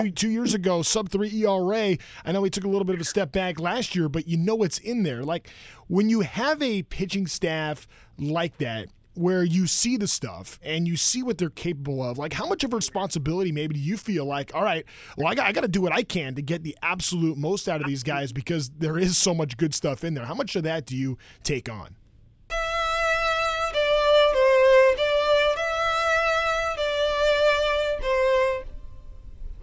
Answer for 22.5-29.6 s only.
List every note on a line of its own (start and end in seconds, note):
22.50 23.73 E5
23.73 24.33 D5
24.33 24.95 C5
24.97 25.56 D5
25.56 26.77 E5
26.77 27.99 D5
28.02 28.63 C5